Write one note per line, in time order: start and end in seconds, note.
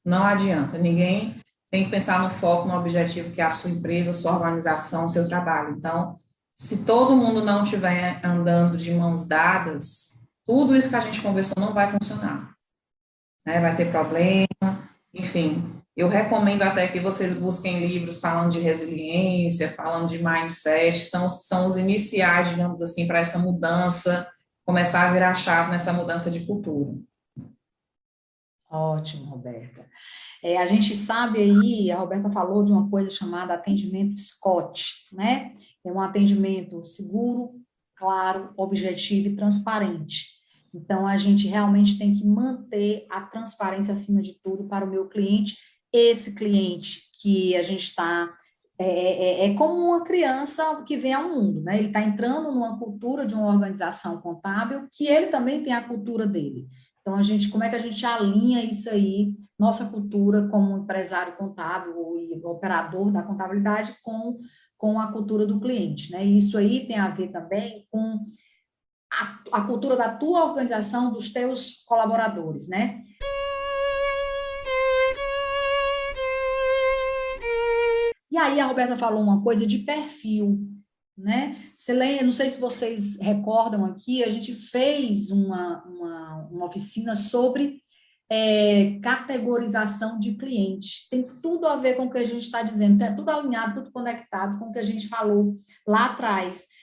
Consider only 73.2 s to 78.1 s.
73.21 74.64 C#5
74.64 75.14 C5
75.16 76.14 C#5
76.15 77.38 C5
77.41 78.12 A#4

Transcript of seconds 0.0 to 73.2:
Não adianta. Ninguém tem que pensar no foco, no objetivo que é a sua empresa, sua organização, seu trabalho. Então, se todo mundo não estiver andando de mãos dadas, tudo isso que a gente conversou não vai funcionar. Né? Vai ter problema, enfim. Eu recomendo até que vocês busquem livros falando de resiliência, falando de mindset, são, são os iniciais, digamos assim, para essa mudança, começar a virar chave nessa mudança de cultura. Ótimo, Roberta. É, a gente sabe aí, a Roberta falou de uma coisa chamada atendimento Scott, né? É um atendimento seguro, claro, objetivo e transparente. Então, a gente realmente tem que manter a transparência acima de tudo para o meu cliente. Esse cliente que a gente está. É, é, é, como uma criança que vem ao mundo, né? Ele está entrando numa cultura de uma organização contábil que ele também tem a cultura dele. Então, a gente, como é que a gente alinha isso aí, nossa cultura como empresário contábil e operador da contabilidade com, com a cultura do cliente, né? isso aí tem a ver também com a, a cultura da tua organização, dos teus colaboradores, né?